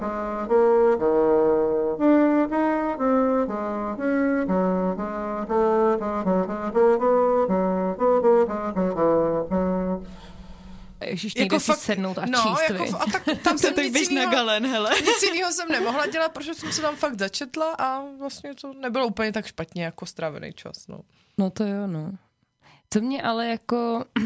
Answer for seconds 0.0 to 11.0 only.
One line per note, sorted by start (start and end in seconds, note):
0.00 0.48 G#3
0.48 0.98 A#3
0.98 1.97 D#3
1.97 2.48 D4
2.50 2.98 D#4
2.98 3.47 C4
3.47 3.97 G#3
3.97 4.47 C#4
4.47 4.96 F#3
4.96 5.46 G#3
5.47 5.97 A3
5.99 6.24 G#3
6.24 6.46 F#3
6.46 6.71 G#3
6.73 6.98 A#3
6.98 7.47 B3
7.47 7.97 F#3
7.97 8.21 B3
8.21 8.46 A#3
8.47 8.72 G#3
8.75 8.94 F#3
8.94 9.44 E3
9.50 10.00 F#3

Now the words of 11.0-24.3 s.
Ježíš, někde jako si sednout a no, číst, jako, a tak tam jsem tak nic běž na jinýho, galen, hele. nic jiného jsem nemohla dělat, protože jsem se tam fakt začetla a vlastně to nebylo úplně tak špatně jako strávený čas. No. No to jo, no. Co mě ale jako